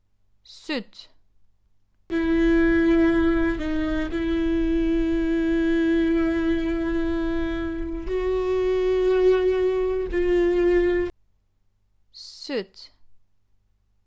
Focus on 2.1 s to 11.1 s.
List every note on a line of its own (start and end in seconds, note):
2.10 3.59 E4
3.59 4.09 D#4
4.11 8.06 E4
8.06 10.07 F#4
10.11 11.10 F4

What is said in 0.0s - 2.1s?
Süt.